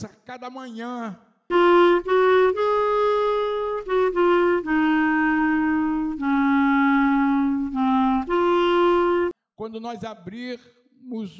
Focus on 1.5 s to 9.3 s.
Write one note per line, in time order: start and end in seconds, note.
1.50 2.01 F4
2.05 2.53 F#4
2.53 3.83 G#4
3.85 4.12 F#4
4.12 4.62 F4
4.62 6.17 D#4
6.17 7.72 C#4
7.72 8.24 C4
8.27 9.31 F4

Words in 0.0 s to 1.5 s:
a cada manhã,